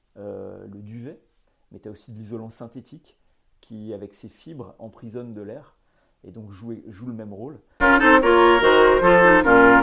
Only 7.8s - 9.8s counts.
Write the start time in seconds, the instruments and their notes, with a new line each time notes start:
7.80 bassoon C#4, clarinet C#4, oboe F4, flute A#4
7.98 bassoon C4, clarinet D#4, oboe A4, flute C5
8.21 bassoon A#3, clarinet F4, oboe A#4, flute C#5
8.60 bassoon D#3, clarinet F#4, flute C5
9.00 bassoon F3, clarinet F4, oboe A4
9.23 clarinet D#4
9.43 bassoon A#2, clarinet C#4, oboe F4, flute A#4